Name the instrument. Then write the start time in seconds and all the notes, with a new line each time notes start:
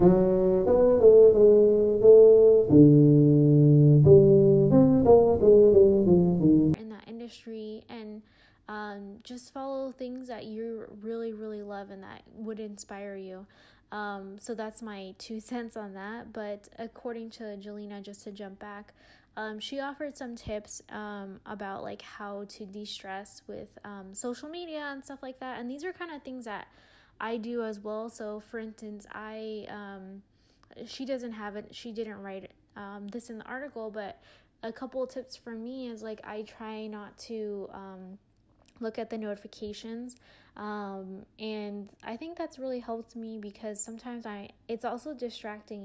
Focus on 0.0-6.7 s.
tuba
0.00 F#3
0.66 B3
1.00 A3
1.33 G#3
2.01 A3
2.69 D3
4.04 G3
4.70 C4
5.05 A#3
5.41 G#3
5.72 G3
6.06 F3
6.39 D#3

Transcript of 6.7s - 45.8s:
in that industry and um, just follow things that you really, really love and that would inspire you. Um, so that's my two cents on that. But according to Jelena, just to jump back, um, she offered some tips um, about like how to de-stress with um, social media and stuff like that. And these are kind of things that I do as well. So for instance, I um, she doesn't have it. She didn't write um, this in the article, but a couple tips for me is like I try not to um, look at the notifications um, and i think that's really helped me because sometimes i it's also distracting